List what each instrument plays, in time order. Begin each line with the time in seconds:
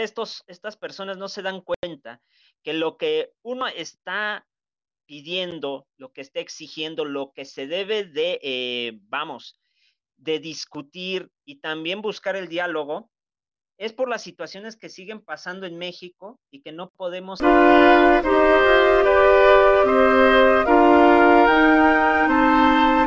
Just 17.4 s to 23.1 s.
17.40 bassoon D4, clarinet F4, oboe B4, flute F5
18.23 bassoon D#4, clarinet G4, oboe C5, flute D#5
18.63 bassoon F4
19.04 bassoon G4, oboe B4, flute D5
19.83 bassoon C4, oboe C5, flute D#5
20.65 bassoon D4, clarinet F4, oboe A#4, flute F5
21.46 bassoon D#4, clarinet D#4, flute G5
22.27 bassoon C4, oboe C5, flute A5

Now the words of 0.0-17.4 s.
estos, estas personas no se dan cuenta que lo que uno está pidiendo, lo que está exigiendo, lo que se debe de, eh, vamos, de discutir y también buscar el diálogo, es por las situaciones que siguen pasando en México y que no podemos